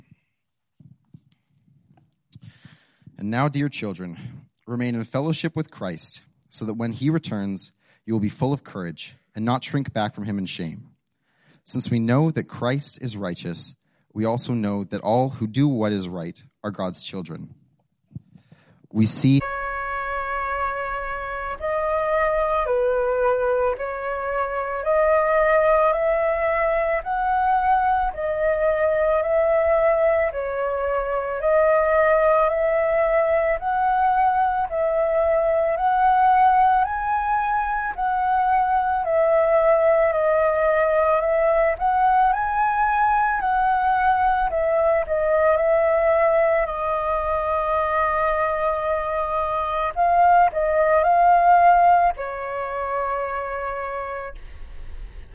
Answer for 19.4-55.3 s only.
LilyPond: \new Staff \with { instrumentName = "flute" } { \time 4/4 \tempo 4 = 55 cis''2 dis''4 b'4 | cis''4 dis''4 e''4 fis''4 | dis''4 e''4 cis''4 dis''4 | e''4 fis''4 e''4 fis''4 |
gis''4 fis''4 e''4 dis''4 | e''8 fis''8 gis''4 fis''4 e''8 dis''8 | e''4 dis''2. | f''8 dis''8 f''4 cis''2 | }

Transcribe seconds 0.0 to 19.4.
And now, dear children, remain in fellowship with Christ, so that when he returns, you will be full of courage and not shrink back from him in shame. Since we know that Christ is righteous, we also know that all who do what is right are God's children. We see